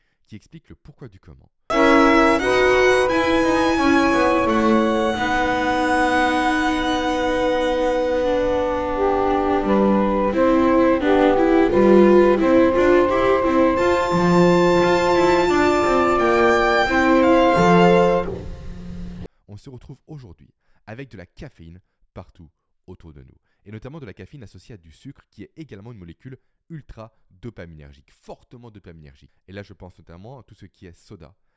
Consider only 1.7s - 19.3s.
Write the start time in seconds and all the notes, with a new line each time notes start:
1.70 C#4 E4 A#4 E5
2.39 D#4 F#4 B4 F#5
3.08 E4 G#5
3.43 D#4
3.77 C#4 C#5
4.13 B3
4.45 A3 F#5
5.15 B3 D#4 B4
8.24 D4
8.94 G4 G5
9.62 G3 B4
10.31 C4 E4 C5
11.00 B3 D4 G4
11.37 E4
11.70 G3 F4 B4
12.37 C4 E4 C5
12.73 D4 F4
13.09 E4 G4
13.42 C4 E4
13.76 F4 A5
14.11 F3
14.82 F4
15.15 E4
15.48 D4 D5
15.84 C4
16.18 A#3 G5
16.86 C4 E4 C5
17.22 F5
17.56 F3 A4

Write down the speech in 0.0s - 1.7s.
qui explique le pourquoi du comment.